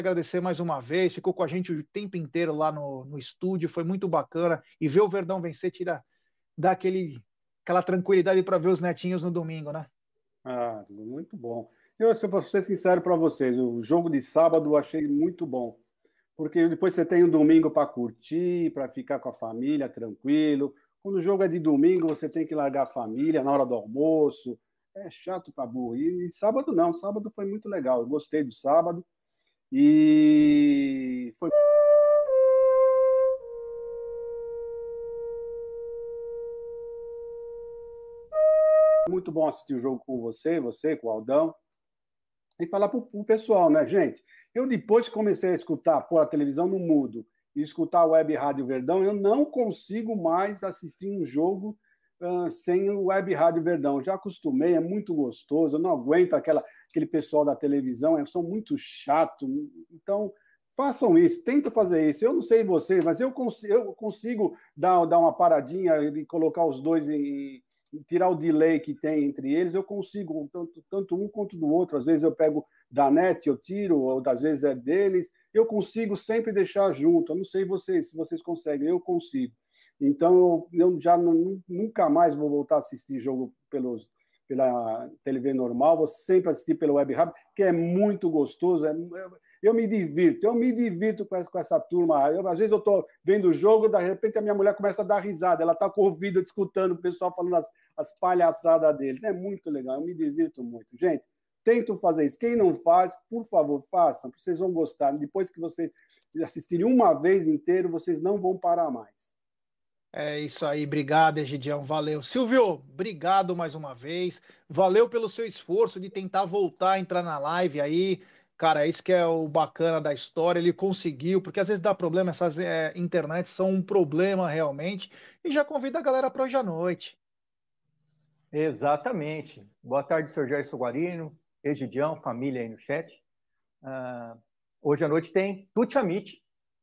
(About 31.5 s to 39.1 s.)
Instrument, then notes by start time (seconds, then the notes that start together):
horn
31.50 D5
32.26 C5
33.40 A#4
38.32 D#5